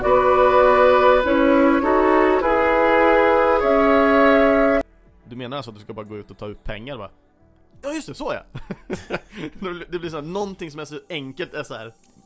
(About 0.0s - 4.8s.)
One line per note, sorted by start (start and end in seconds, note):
0.00 1.24 B3
0.00 1.20 F#4
0.00 1.82 B4
0.00 1.21 D5
1.23 1.82 C#4
1.23 1.82 E4
1.23 2.41 C#5
1.82 2.41 D#4
1.82 2.42 F#4
1.82 2.42 A4
2.41 3.61 E4
2.41 3.60 G#4
2.41 4.81 G#4
2.41 3.61 B4
3.60 4.81 C#4
3.60 4.79 C#5
3.60 4.81 E5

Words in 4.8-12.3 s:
Du menar alltså att du ska bara gå ut och ta ut pengar va? Ja just det, så ja! det blir så här, någonting som är så enkelt är så här